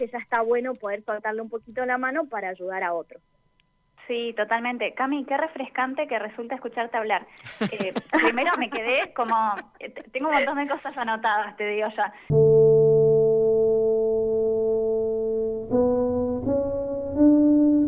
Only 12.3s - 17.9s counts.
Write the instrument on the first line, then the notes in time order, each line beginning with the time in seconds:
tuba
12.30 A3
15.71 B3
16.45 C#4
17.15 D4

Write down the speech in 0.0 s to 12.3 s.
que ya está bueno poder soltarle un poquito la mano para ayudar a otros. Sí, totalmente. Cami, qué refrescante que resulta escucharte hablar. Eh, primero me quedé como, eh, tengo un montón de cosas anotadas, te digo ya,